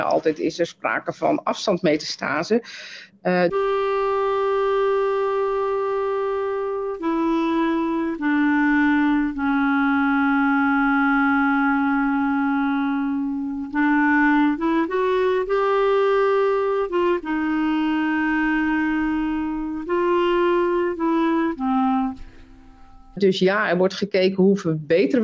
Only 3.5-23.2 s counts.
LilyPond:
\new Staff \with { instrumentName = "clarinet" } { \time 4/4 \tempo 4 = 103 g'1~ | g'2 e'2 | d'2 cis'2~ | cis'1~ |
cis'4. d'4. e'8 fis'8~ | fis'8 g'2~ g'8 f'8 dis'8~ | dis'1 | f'2 e'4 c'4 | }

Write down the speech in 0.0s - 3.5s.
altijd is er sprake van afstandsmetastase. Uh,